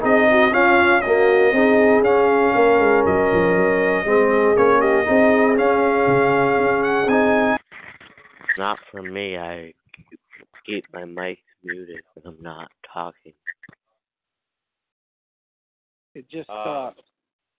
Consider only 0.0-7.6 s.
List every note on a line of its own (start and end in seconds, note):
0.00 0.52 C4
0.00 0.50 D#4
0.00 0.27 G#4
0.00 0.53 D#5
0.30 0.52 F#4
0.51 1.02 C#4
0.51 1.52 C#4
0.51 1.02 F4
0.51 1.01 F5
1.01 1.54 A#3
1.01 1.53 F#4
1.01 2.02 D#5
1.52 2.00 C4
1.52 2.04 D#4
1.52 2.53 G#4
2.00 2.51 C#4
2.00 4.05 C#4
2.00 3.04 F5
2.53 2.79 A#3
2.53 4.05 A#4
2.79 3.04 G#3
3.06 3.31 F#3
3.06 4.57 D#5
3.33 3.56 F3
3.56 4.05 F#3
4.05 4.55 G#3
4.05 4.55 C4
4.05 4.79 G#4
4.55 5.07 A#3
4.55 5.04 C#4
4.55 4.80 C#5
4.79 5.05 G4
4.79 5.56 D#5
5.04 5.58 C4
5.04 5.55 D#4
5.04 7.57 G#4
5.55 7.07 C#4
5.55 6.06 C#4
5.55 6.83 F5
6.06 6.57 C#3
6.57 7.06 C#4
6.83 7.08 F#5
7.06 7.56 C4
7.06 7.57 D#4
7.06 7.57 G#5